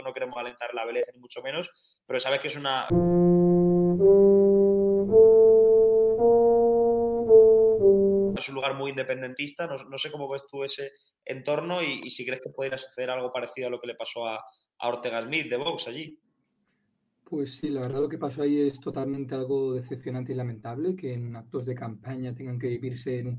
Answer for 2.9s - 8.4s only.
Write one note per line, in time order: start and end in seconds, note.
2.90 3.98 F3
3.98 5.07 G3
5.09 6.18 A3
6.18 7.26 A#3
7.26 7.79 A3
7.79 8.34 G3